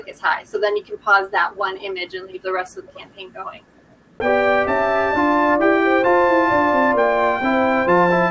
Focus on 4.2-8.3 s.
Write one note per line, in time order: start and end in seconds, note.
4.20 4.66 B3
4.20 5.15 G4
4.20 4.66 D5
4.20 4.66 G5
4.66 5.12 C#4
4.66 5.10 E5
4.66 5.58 A5
5.10 5.57 D4
5.10 5.60 F4
5.10 5.79 D5
5.57 6.03 E4
5.57 6.03 G4
5.57 6.04 G5
5.84 6.47 C5
6.03 7.41 F4
6.03 6.28 F4
6.03 6.95 A5
6.28 6.51 E4
6.47 6.72 D4
6.47 7.39 D5
6.72 6.94 C4
6.94 7.39 A#3
6.94 7.88 G5
7.41 7.86 C4
7.41 7.87 E4
7.41 8.31 C5
7.86 8.31 F3
7.86 8.09 F4
7.86 8.31 A5
8.10 8.31 E4